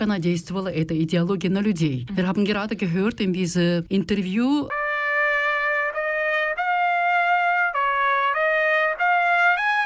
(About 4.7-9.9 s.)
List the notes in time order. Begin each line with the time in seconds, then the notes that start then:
4.70 D5
5.93 D#5
6.57 F5
7.73 C#5
8.34 D#5
8.99 F5
9.57 G#5